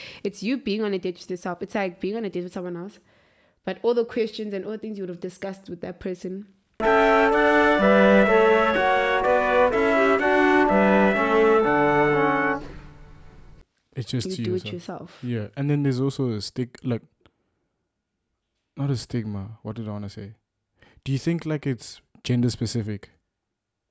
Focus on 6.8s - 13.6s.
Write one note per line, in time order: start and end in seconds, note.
6.80 7.33 C#4
6.80 7.77 A4
6.80 7.28 E5
6.80 7.32 G5
7.30 7.78 D4
7.30 8.26 D5
7.30 7.81 F#5
7.78 8.26 G3
7.78 8.28 B4
7.78 8.74 E5
8.26 8.74 A3
8.26 8.76 A4
8.26 9.23 C#5
8.74 9.24 A#3
8.74 9.72 F#4
8.74 9.22 F#5
9.22 9.73 B3
9.22 9.70 B4
9.22 9.70 D5
9.70 10.19 C#4
9.70 10.19 E4
9.70 9.94 A4
9.70 10.19 E5
9.96 10.20 G4
10.19 11.12 D4
10.19 10.67 D4
10.19 10.68 F#4
10.19 10.67 F#5
10.68 11.16 G3
10.68 11.16 B4
10.68 11.64 E5
11.12 11.64 A3
11.12 11.60 C#4
11.12 12.60 A4
11.63 12.61 D3
11.63 12.11 D4
11.63 12.60 F#5
12.13 12.61 C#4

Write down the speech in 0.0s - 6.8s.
It's you being on a date with yourself. It's like being on a date with someone else. But all the questions and all the things you would have discussed with that person,